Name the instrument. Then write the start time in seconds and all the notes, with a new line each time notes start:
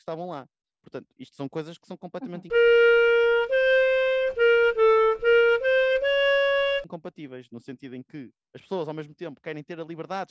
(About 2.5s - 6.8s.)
clarinet
2.50 A#4
3.49 C5
4.36 A#4
4.75 A4
5.21 A#4
5.60 C5
6.01 C#5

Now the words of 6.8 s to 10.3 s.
incompatíveis, no sentido em que as pessoas, ao mesmo tempo, querem ter a liberdade de